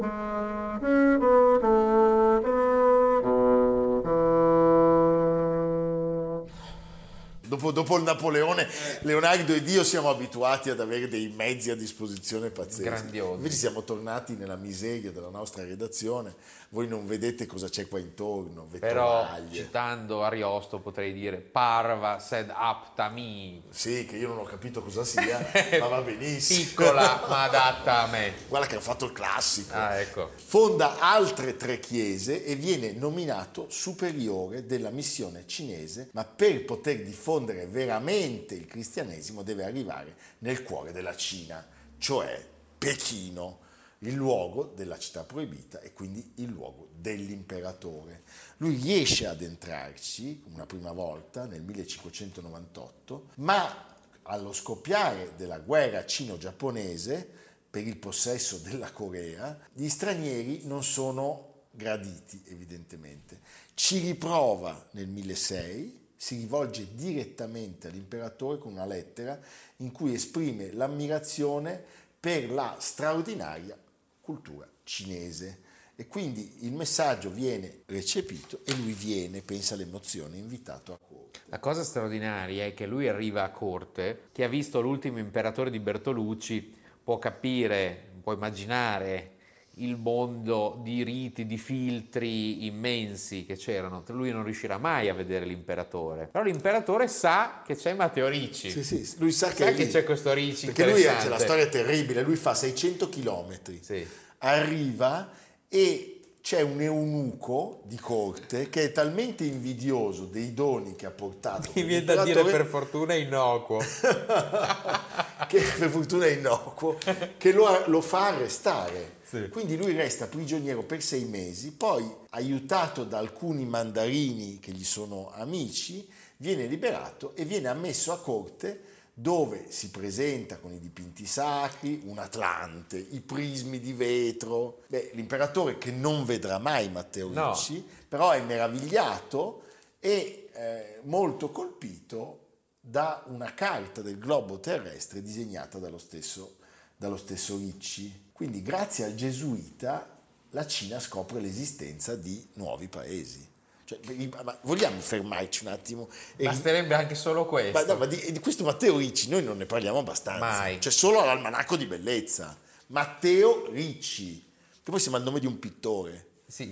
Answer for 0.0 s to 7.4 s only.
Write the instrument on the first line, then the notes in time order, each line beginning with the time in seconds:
bassoon
0.00 G#3
0.80 C#4
1.19 B3
1.61 A3
2.43 B3
3.21 B2
4.03 E3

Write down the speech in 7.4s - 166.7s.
Dopo, dopo, il Napoleone, Leonardo ed io siamo abituati ad avere dei mezzi a disposizione pazzeschi. Grandiosi. Invece siamo tornati nella miseria della nostra redazione. Voi non vedete cosa c'è qua intorno. Però citando Ariosto potrei dire parva sed apta mi. Sì, che io non ho capito cosa sia, ma va benissimo. Piccola ma adatta a me. Guarda che ha fatto il classico. Ah, ecco. Fonda altre tre chiese e viene nominato superiore della missione cinese, ma per poter diffondere veramente il cristianesimo deve arrivare nel cuore della Cina, cioè Pechino, il luogo della città proibita e quindi il luogo dell'imperatore. Lui riesce ad entrarci una prima volta nel 1598, ma allo scoppiare della guerra cino-giapponese per il possesso della Corea, gli stranieri non sono graditi evidentemente. Ci riprova nel 1006, si rivolge direttamente all'imperatore con una lettera in cui esprime l'ammirazione per la straordinaria cultura cinese. E quindi il messaggio viene recepito e lui viene, pensa all'emozione, invitato a corte. La cosa straordinaria è che lui arriva a corte, chi ha visto l'ultimo imperatore di Bertolucci può capire, può immaginare il mondo di riti, di filtri immensi che c'erano. Lui non riuscirà mai a vedere l'imperatore. Però l'imperatore sa che c'è Matteo Ricci. Sì, sì, lui sa che, sa che c'è questo Ricci Perché lui c'è la storia terribile, lui fa 600 km, Sì. arriva e c'è un eunuco di corte che è talmente invidioso dei doni che ha portato Mi viene da dire per fortuna innocuo. che per fortuna è innocuo, che lo, lo fa arrestare. Sì. Quindi lui resta prigioniero per sei mesi, poi aiutato da alcuni mandarini che gli sono amici, viene liberato e viene ammesso a corte dove si presenta con i dipinti sacri, un Atlante, i prismi di vetro. Beh, l'imperatore che non vedrà mai Matteo No. Ricci, però è meravigliato e eh, molto colpito da una carta del globo terrestre disegnata dallo stesso, dallo stesso Ricci. Quindi grazie al gesuita la Cina scopre l'esistenza di nuovi paesi. Cioè, ma vogliamo fermarci un attimo? Basterebbe anche solo questo. ma, no, ma di, di questo Matteo Ricci noi non ne parliamo abbastanza. Mai. C'è solo l'almanacco di bellezza. Matteo Ricci, che poi sembra il nome di un pittore. Sì,